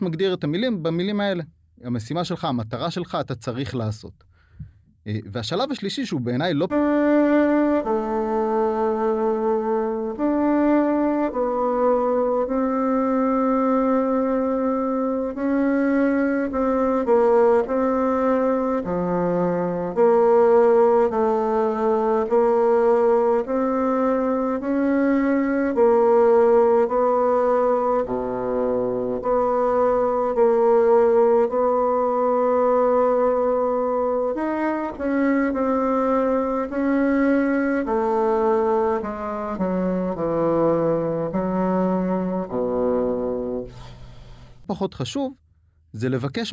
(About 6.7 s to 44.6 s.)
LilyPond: \new Staff \with { instrumentName = "bassoon" } { \time 4/4 \tempo 4 = 52 d'4 a2 d'4 | b4 c'2~ c'8 cis'8~ | cis'8 c'8 ais8 c'4 f4 ais8~ | ais8 a4 ais4 c'4 cis'8~ |
cis'8 ais4 b4 b,4 b8~ | b8 ais4 b2~ b8 | dis'8 cis'8 c'4 cis'4 a4 | gis8 fis8 e4 fis4 b,4 | }